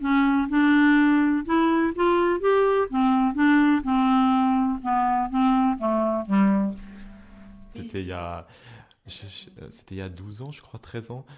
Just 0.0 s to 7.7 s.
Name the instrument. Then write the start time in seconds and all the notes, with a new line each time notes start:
clarinet
0.00 C#4
0.49 D4
1.45 E4
1.95 F4
2.40 G4
2.90 C4
3.34 D4
3.83 C4
4.82 B3
5.29 C4
5.78 A3
6.25 G3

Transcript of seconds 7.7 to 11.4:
c'était il y a. C'était il y a 12 ans, je crois, 13 ans.